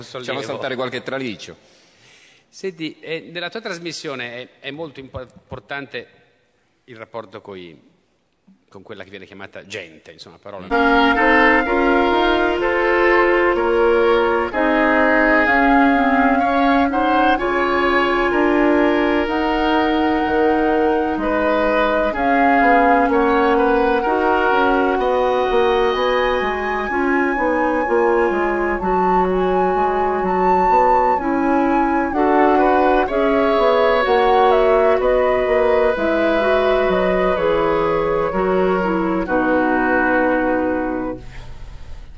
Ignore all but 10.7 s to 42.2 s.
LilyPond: <<
  \new Staff \with { instrumentName = "flute" } { \time 4/4 \tempo 4 = 63 f''2 c''4 cis''4 | dis''4 f''4. fis''8 gis''4~ | gis''4 fis''2 dis''4 | f''4 fis''2. |
gis''2. a''8 gis''8~ | gis''8 a''4 gis''4 fis''4 e''8~ | e''8 fis''8 e''8 dis''4 e''4 dis''8 | cis''2 b'2 | }
  \new Staff \with { instrumentName = "oboe" } { \time 4/4 ais'8 a'8 ais'4 a'4 ais'4 | gis'2 cis''8 c''8 cis''4 | ais'2. b'4 | gis'4 cis''8 b'8 ais'4 dis''4~ |
dis''4 cis''2.~ | cis''2~ cis''8 a'8 b'8 cis''8~ | cis''4. b'2~ b'8~ | b'4 ais'4 fis'2 | }
  \new Staff \with { instrumentName = "clarinet" } { \time 4/4 cis'8 dis'8 f'2. | dis'4 cis'8 c'8 cis'8 dis'8 f'4~ | f'4 dis'2. | cis'2 fis'2~ |
fis'4 f'8 dis'8 f'4 fis'4~ | fis'4. e'4 fis'4 gis'8~ | gis'8 fis'2 e'8 fis'4 | gis'4 fis'8 e'8 dis'2 | }
  \new Staff \with { instrumentName = "bassoon" } { \time 4/4 ais8 c'8 cis'8 dis'8 f'4 ais4 | c'4 cis'2 cis4 | d'4 dis'4 dis4 gis4 | cis'8 b8 ais4 dis'8 cis'8 b8 ais8 |
b8 gis8 cis'8 b8 ais8 gis8 fis4 | gis8 fis8 b8 cis'4 d'4 cis'8 | b8 ais4 b8 ais8 gis4 fis8 | e4 fis4 b,2 | }
>>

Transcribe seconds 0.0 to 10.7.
Facciamo saltare qualche traliccio. Senti, eh, nella tua trasmissione è, è molto importante il rapporto coi, con quella che viene chiamata gente, insomma, parola mm.